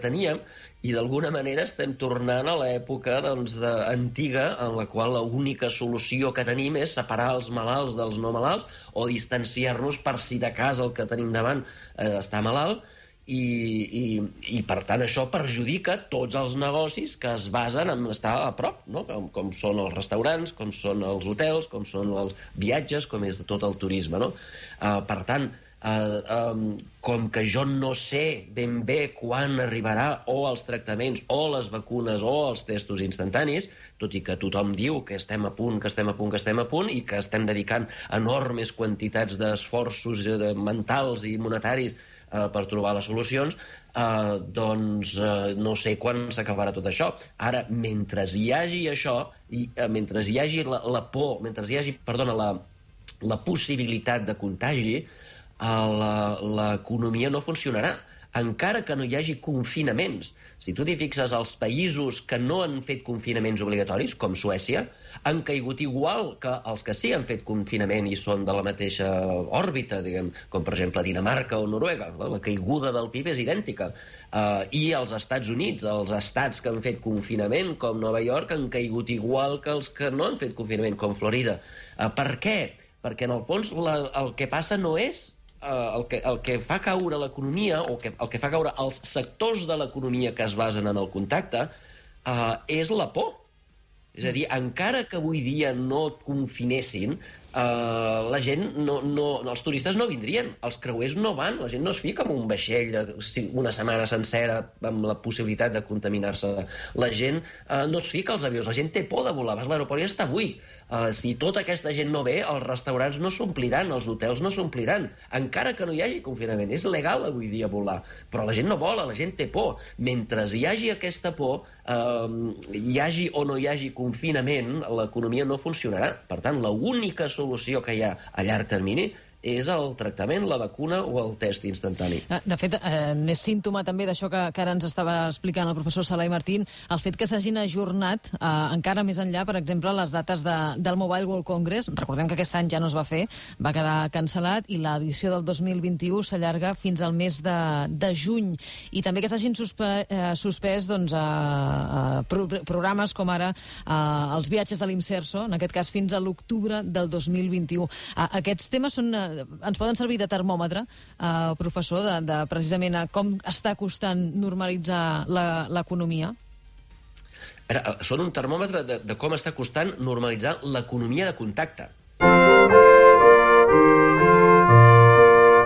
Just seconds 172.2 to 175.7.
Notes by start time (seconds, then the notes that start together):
172.20 F3 C4 A4 F5
172.44 G3 A#4
172.68 A3 F4 C5
173.16 A#3 A#4 D5
173.67 D#3 G4 C5
174.16 F3 F4 A4
174.67 A#2 A#4 D5
175.15 A#3